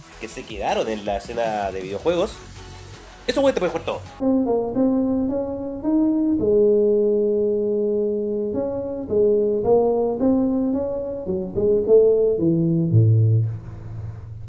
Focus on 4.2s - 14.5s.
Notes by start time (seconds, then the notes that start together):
4.20 C4
4.46 A#3
4.75 C4
5.28 C#4
5.83 D#4
6.39 G#3
8.53 C#4
9.08 G#3
9.64 A#3
10.19 C4
10.73 C#4
11.26 F#3
11.55 G#3
11.87 A3
12.38 E3
12.91 A2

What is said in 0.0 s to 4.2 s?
que se quedaron en la escena de videojuegos, esos weones te pueden jugar todo.